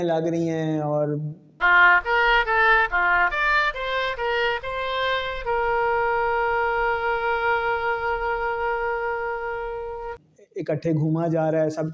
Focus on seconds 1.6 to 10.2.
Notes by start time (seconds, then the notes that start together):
1.60 F4
2.04 A#4
2.45 A4
2.91 F4
3.30 D5
3.74 C5
4.17 A#4
4.62 C5
5.45 A#4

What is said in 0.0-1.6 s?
لگ رہی ہیں اور